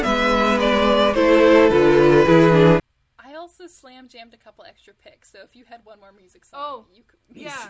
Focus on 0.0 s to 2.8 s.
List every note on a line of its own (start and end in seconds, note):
0.00 1.14 G#3
0.00 1.11 B3
0.00 1.14 B4
0.00 0.58 E5
0.60 1.14 D5
1.14 1.70 A3
1.14 1.70 E4
1.14 2.25 A4
1.14 1.69 C5
1.69 2.25 D3
1.69 2.26 F4
1.69 2.80 B4
2.25 2.80 E3
2.25 2.51 E4
2.25 2.80 G#4
2.51 2.79 D4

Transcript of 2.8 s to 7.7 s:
I also slam jammed a couple extra picks. So if you had one more music song, Oh, you could, music yeah.